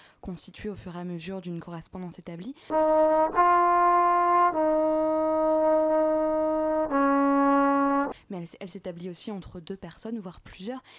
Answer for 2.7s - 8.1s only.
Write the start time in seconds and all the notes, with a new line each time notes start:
2.70 D#4
3.35 F4
4.52 D#4
6.89 C#4